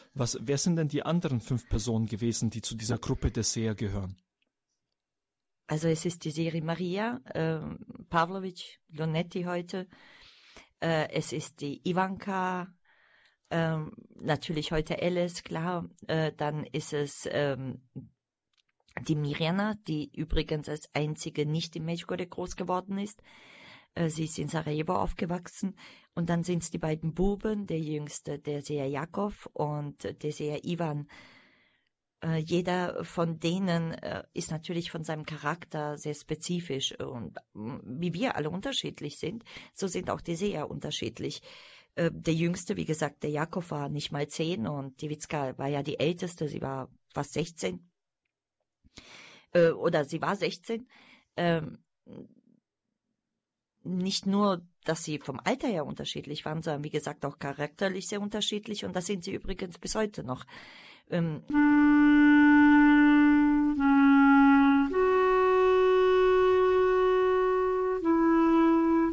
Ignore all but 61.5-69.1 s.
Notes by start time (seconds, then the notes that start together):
61.50 D4
63.75 C#4
64.90 F#4
68.01 E4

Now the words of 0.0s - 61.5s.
Was, wer sind denn die anderen fünf Personen gewesen, die zu dieser Gruppe der Seher gehören? Also es ist die Serie Maria, äh, Pavlovic, Lonetti heute. Äh, es ist die Ivanka, äh, natürlich heute Alice, klar. Äh, dann ist es ähm, die Mirjana, die übrigens als einzige nicht in Medjugorje groß geworden ist. Äh, sie ist in Sarajevo aufgewachsen und dann sind es die beiden Buben, der jüngste, der Seher Jakov und der Seher Ivan. Äh, jeder von denen äh, ist natürlich von seinem Charakter sehr spezifisch und wie wir alle unterschiedlich sind, so sind auch die Seher unterschiedlich. Der jüngste, wie gesagt, der Jakov war nicht mal zehn und die Witzka war ja die älteste, sie war fast 16. Oder sie war 16 nicht nur, dass sie vom Alter her unterschiedlich waren, sondern wie gesagt auch charakterlich sehr unterschiedlich und das sind sie übrigens bis heute noch. Ähm,